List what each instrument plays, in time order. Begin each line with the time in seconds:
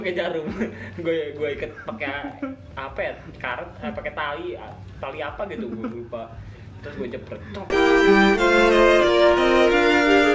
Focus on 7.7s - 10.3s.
7.70 cello A#3, clarinet E4, violin G4 G5
8.06 cello G3
8.33 cello A3, clarinet F4, violin C5 F5
8.70 violin D#5
9.01 cello A#3, violin A#4 D5
9.37 cello C4, violin D#5
9.70 cello D4, violin F5
10.06 clarinet G4
10.22 clarinet G#4